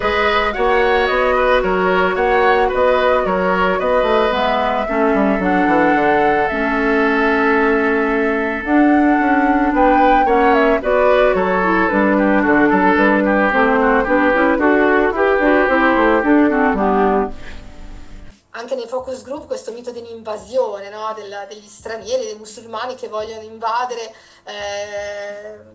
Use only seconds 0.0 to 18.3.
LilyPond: <<
  \new Staff \with { instrumentName = "flute" } { \time 4/4 \tempo 4 = 111 dis''4 fis''4 dis''4 cis''4 | fis''4 dis''4 cis''4 dis''4 | e''2 fis''2 | e''1 |
fis''2 g''4 fis''8 e''8 | d''4 cis''4 b'4 a'4 | b'4 c''4 b'4 a'4 | b'4 c''4 a'4 g'4 | }
  \new Staff \with { instrumentName = "oboe" } { \time 4/4 b'4 cis''4. b'8 ais'4 | cis''4 b'4 ais'4 b'4~ | b'4 a'2.~ | a'1~ |
a'2 b'4 cis''4 | b'4 a'4. g'8 fis'8 a'8~ | a'8 g'4 fis'8 g'4 fis'4 | g'2~ g'8 fis'8 d'4 | }
  \new Staff \with { instrumentName = "clarinet" } { \time 4/4 gis'4 fis'2.~ | fis'1 | b4 cis'4 d'2 | cis'1 |
d'2. cis'4 | fis'4. e'8 d'2~ | d'4 c'4 d'8 e'8 fis'4 | g'8 fis'8 e'4 d'8 c'8 b4 | }
  \new Staff \with { instrumentName = "bassoon" } { \time 4/4 gis4 ais4 b4 fis4 | ais4 b4 fis4 b8 a8 | gis4 a8 g8 fis8 e8 d4 | a1 |
d'4 cis'4 b4 ais4 | b4 fis4 g4 d8 fis8 | g4 a4 b8 cis'8 d'4 | e'8 d'8 c'8 a8 d'4 g4 | }
>>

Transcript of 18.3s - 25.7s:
anche nei focus group questo mito dell'invasione no? Del, degli stranieri, dei musulmani che vogliono invadere eh,